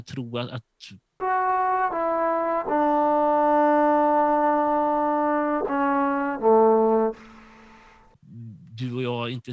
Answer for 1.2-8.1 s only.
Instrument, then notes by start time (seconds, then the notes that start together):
trombone
1.20 F#4
1.91 E4
2.68 D4
5.68 C#4
6.39 A3